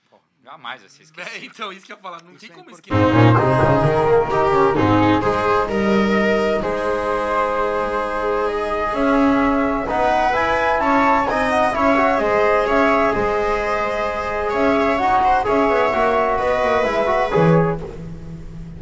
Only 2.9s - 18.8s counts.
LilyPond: <<
  \new Staff \with { instrumentName = "flute" } { \time 4/4 \tempo 4 = 129 c''2 ais'2 | gis'4 c''4 dis''2 | c''1 | dis''4 e''2 fis''4 |
gis''4 a''4 gis''8 fis''8 e''4 | dis''4 e''4 dis''2~ | dis''4 e''4 fis''4 e''4~ | e''4 dis''4 e''4 cis''4 | }
  \new Staff \with { instrumentName = "viola" } { \time 4/4 dis'4 gis'2 g'4 | dis'4 gis'4 ais'2 | gis'1~ | gis'2. b'4~ |
b'4 cis''4 dis''4 cis''4 | c''4 cis''4 c''2~ | c''4 cis''4. c''8 cis''4~ | cis''4 b'2. | }
  \new Staff \with { instrumentName = "trombone" } { \time 4/4 c'8 cis'8 dis'4. ais8 dis'8 cis'8 | c'4 dis'2.~ | dis'1~ | dis'4 cis'2 dis'4 |
e'2 dis'4 e'8 fis'8 | gis'1~ | gis'2 fis'4 gis'4 | fis'2 e'8 fis'8 gis'4 | }
  \new Staff \with { instrumentName = "double bass" } { \time 4/4 gis,8 ais,8 c8 cis8 dis2 | gis,4 gis4 g2 | gis1~ | gis4 cis'2 b4 |
e'4 cis'4 c'4 cis'4 | gis4 cis'4 gis2~ | gis4 cis'4 dis'4 cis'8 b8 | ais4 b8 ais8 gis4 e4 | }
>>